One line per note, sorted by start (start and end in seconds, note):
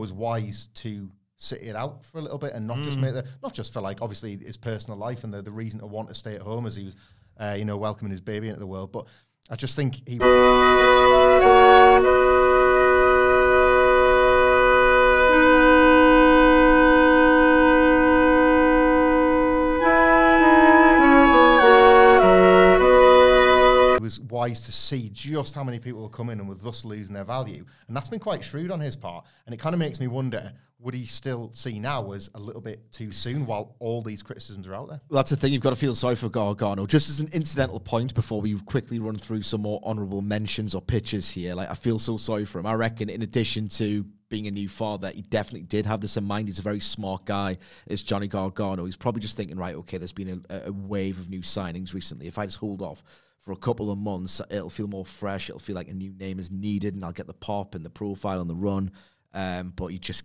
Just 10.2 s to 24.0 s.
10.20 10.78 B2
10.20 15.28 F#4
10.20 11.40 B4
10.20 11.08 D#5
10.78 11.39 B3
11.10 11.40 E5
11.40 12.01 A#3
11.40 11.99 C#5
11.40 11.99 F#5
12.01 19.81 B3
12.01 21.01 B4
12.01 15.45 D#5
15.28 19.78 D#4
15.45 19.79 F#5
19.79 21.60 E4
19.79 20.39 E4
19.79 21.58 G#5
20.39 20.98 D#4
20.98 21.28 C#4
20.98 22.21 C#5
21.30 21.60 B3
21.58 22.20 A#3
21.58 23.98 F#4
21.58 22.18 F#5
22.18 22.78 F#3
22.18 22.78 A#4
22.18 22.78 E5
22.78 23.98 B3
22.78 23.98 B4
22.78 23.98 D#5